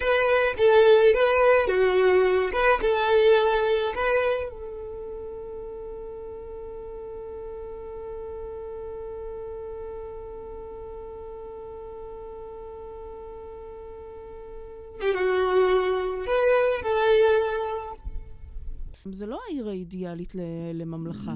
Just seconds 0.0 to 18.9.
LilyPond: \new Staff \with { instrumentName = "violin" } { \time 4/4 \tempo 4 = 107 b'4 a'4 b'4 fis'4~ | fis'8 b'8 a'2 b'4 | a'1~ | a'1~ |
a'1~ | a'1~ | a'2~ a'8. g'16 fis'4~ | fis'4 b'4 a'2 | }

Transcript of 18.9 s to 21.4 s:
זה לא העיר האידיאלית לממלכה.